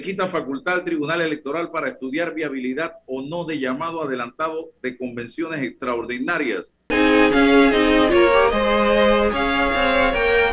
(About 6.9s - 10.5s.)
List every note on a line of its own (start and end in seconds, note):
6.90 7.30 C4
6.90 7.30 D#4
6.90 8.12 G#4
6.90 7.30 G#5
7.30 7.71 C#4
7.30 7.72 C#4
7.30 7.71 F5
7.71 8.12 C4
7.71 8.08 D#4
7.71 8.10 D#5
8.08 8.52 A#3
8.08 8.28 F4
8.08 8.52 A#4
8.08 8.48 C#5
8.33 8.52 G4
8.48 9.32 G#3
8.48 10.13 G#4
8.48 9.30 C5
8.48 9.29 D#5
9.30 9.73 C#4
9.30 10.51 C#5
9.30 10.14 F5
9.74 10.13 C4
10.13 10.52 A#3
10.13 10.52 A#4
10.13 10.52 G5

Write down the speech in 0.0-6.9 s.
quita facultad al Tribunal Electoral para estudiar viabilidad o no de llamado adelantado de convenciones extraordinarias